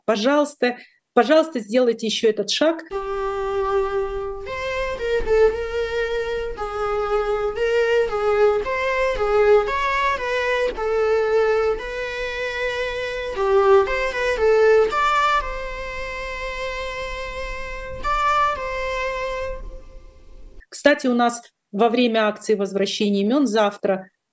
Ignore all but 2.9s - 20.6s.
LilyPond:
\new Staff \with { instrumentName = "viola" } { \time 4/4 \tempo 4 = 115 g'2. c''4 | ais'8 a'8 ais'2 gis'4~ | gis'4 ais'4 gis'4 c''4 | gis'4 cis''4 b'4 a'4~ |
a'4 b'2. | g'4 c''8 b'8 a'4 d''4 | c''1~ | c''4 d''4 c''2 | }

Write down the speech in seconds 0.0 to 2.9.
Пожалуйста, пожалуйста, сделайте еще этот шаг.